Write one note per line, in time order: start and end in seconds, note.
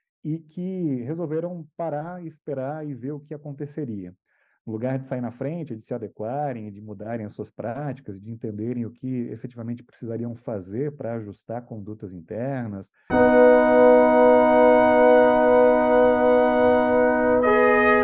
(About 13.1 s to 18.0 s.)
13.10 18.04 B3
13.10 17.44 D#4
13.10 18.04 B4
13.10 17.41 F#5
17.41 18.04 G#4
17.41 18.03 D#5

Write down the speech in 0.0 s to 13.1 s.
e que resolveram parar, esperar e ver o que aconteceria no lugar de sair na frente, de se adequarem, de mudarem as suas práticas, de entenderem o que efetivamente precisariam fazer para ajustar condutas internas,